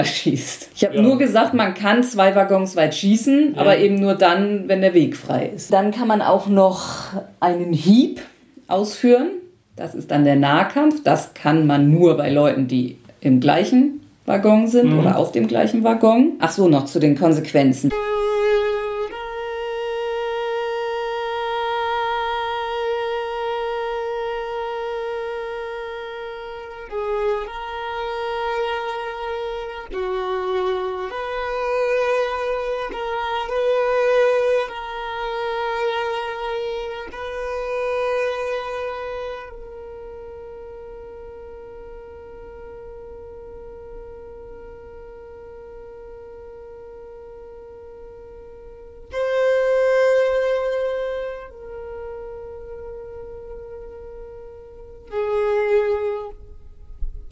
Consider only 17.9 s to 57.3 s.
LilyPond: \new Staff \with { instrumentName = "violin" } { \time 4/4 \tempo 4 = 50 gis'4 ais'2.~ | ais'2.~ ais'8 gis'8 | ais'2 fis'4 b'4~ | b'8 ais'8 b'4 ais'2 |
b'2 ais'2~ | ais'1~ | ais'2 c''2 | ais'2. gis'4 | }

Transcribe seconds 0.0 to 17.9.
schießt. Ich habe Ja. nur gesagt, man kann zwei Waggons weit schießen, aber eben nur dann, wenn der Weg frei ist. Dann kann man auch noch einen Hieb ausführen. Das ist dann der Nahkampf. Das kann man nur bei Leuten, die im gleichen Waggon sind oder auf dem gleichen Waggon. Ach so, noch zu den Konsequenzen.